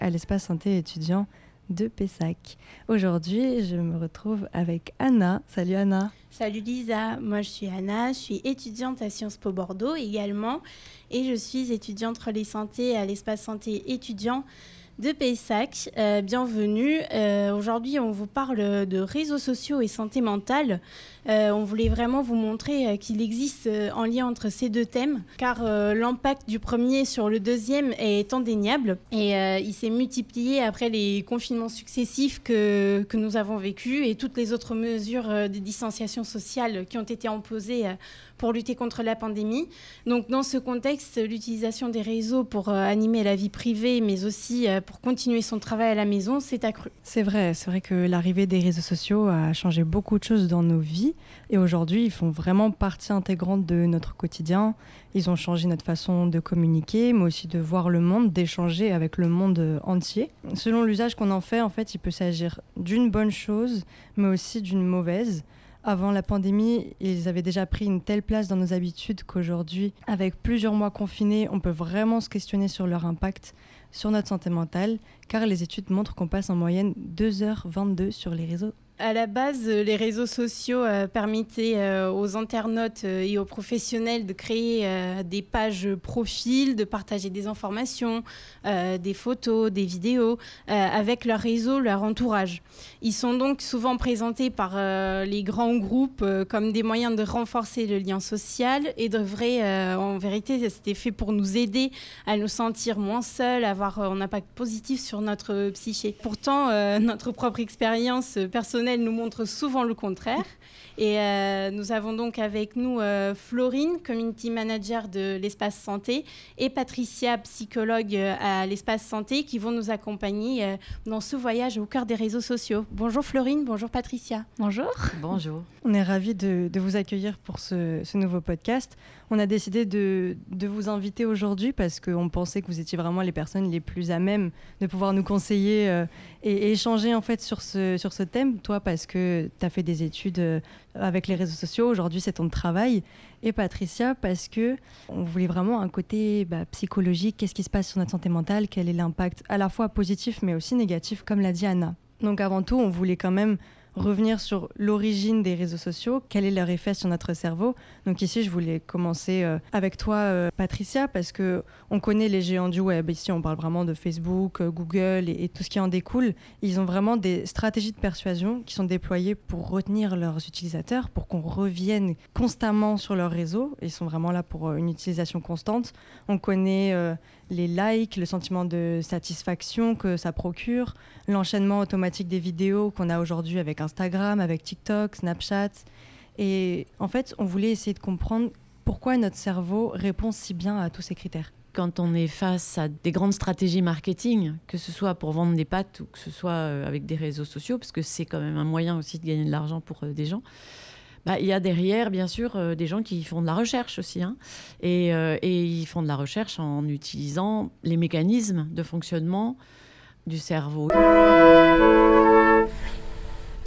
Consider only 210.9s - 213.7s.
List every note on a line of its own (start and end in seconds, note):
210.90 211.34 G#3
210.90 212.66 E4
210.90 212.23 B4
210.90 211.77 E5
211.34 211.78 E3
211.77 212.65 A3
211.77 212.64 C#5
212.23 212.66 A4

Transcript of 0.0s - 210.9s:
à l'espace santé étudiant de Pessac. Aujourd'hui, je me retrouve avec Anna. Salut Anna. Salut Lisa, moi je suis Anna, je suis étudiante à Sciences Po Bordeaux également et je suis étudiante relais santé à l'espace santé étudiant de Pessac. Euh, bienvenue. Euh, aujourd'hui, on vous parle de réseaux sociaux et santé mentale. Euh, on voulait vraiment vous montrer qu'il existe un lien entre ces deux thèmes, car l'impact du premier sur le deuxième est indéniable et il s'est multiplié après les confinements successifs que, que nous avons vécus et toutes les autres mesures de distanciation sociale qui ont été imposées pour lutter contre la pandémie. Donc, dans ce contexte, l'utilisation des réseaux pour animer la vie privée, mais aussi pour continuer son travail à la maison s'est accru. C'est vrai, c'est vrai que l'arrivée des réseaux sociaux a changé beaucoup de choses dans nos vies et aujourd'hui ils font vraiment partie intégrante de notre quotidien. Ils ont changé notre façon de communiquer, mais aussi de voir le monde, d'échanger avec le monde entier. Selon l'usage qu'on en fait, en fait, il peut s'agir d'une bonne chose, mais aussi d'une mauvaise. Avant la pandémie, ils avaient déjà pris une telle place dans nos habitudes qu'aujourd'hui, avec plusieurs mois confinés, on peut vraiment se questionner sur leur impact sur notre santé mentale, car les études montrent qu'on passe en moyenne 2h22 sur les réseaux à la base, les réseaux sociaux euh, permettaient euh, aux internautes euh, et aux professionnels de créer des pages profils, de partager des informations, des photos, des vidéos avec leur réseau, leur entourage. Ils sont donc souvent présentés par les grands groupes comme des moyens de renforcer le lien social et de vrai, en vérité, c'était fait pour nous aider à nous sentir moins seuls, avoir un impact positif sur notre psyché. Pourtant, notre propre expérience personnelle nous montre souvent le contraire. Et euh, nous avons donc avec nous euh, Florine, community manager de l'espace santé, et Patricia, psychologue euh, à l'espace santé, qui vont nous accompagner dans ce voyage au cœur des réseaux sociaux. Bonjour Florine, bonjour Patricia. Bonjour. Bonjour. On est ravis de, vous accueillir pour ce, nouveau podcast. On a décidé de, vous inviter aujourd'hui parce qu'on pensait que vous étiez vraiment les personnes les plus à même de pouvoir nous conseiller et, échanger en fait sur ce, sur ce thème. Toi, parce que tu as fait des études avec les réseaux sociaux. Aujourd'hui, c'est ton travail. Et Patricia, parce que on voulait vraiment un côté bah, psychologique. Qu'est-ce qui se passe sur notre santé mentale? Quel est l'impact à la fois positif, mais aussi négatif, comme l'a dit Anna. Donc avant tout, on voulait quand même revenir sur l'origine des réseaux sociaux, quel est leur effet sur notre cerveau. Donc ici, je voulais commencer euh, avec toi, euh, Patricia, parce que on connaît les géants du web. Ici, on parle vraiment de Facebook, euh, Google et, tout ce qui en découle. Ils ont vraiment des stratégies de persuasion qui sont déployées pour retenir leurs utilisateurs, pour qu'on revienne constamment sur leur réseau. Ils sont vraiment là pour une utilisation constante. On connaît les likes, le sentiment de satisfaction que ça procure, l'enchaînement automatique des vidéos qu'on a aujourd'hui avec Instagram, avec TikTok, Snapchat. Et en fait, on voulait essayer de comprendre pourquoi notre cerveau répond si bien à tous ces critères. Quand on est face à des grandes stratégies marketing, que ce soit pour vendre des pâtes ou que ce soit euh, avec des réseaux sociaux, parce que c'est quand même un moyen aussi de gagner de l'argent pour euh, des gens, bah, il y a derrière, bien sûr, euh, des gens qui font de la recherche aussi. Hein. et, et, ils font de la recherche en utilisant les mécanismes de fonctionnement du cerveau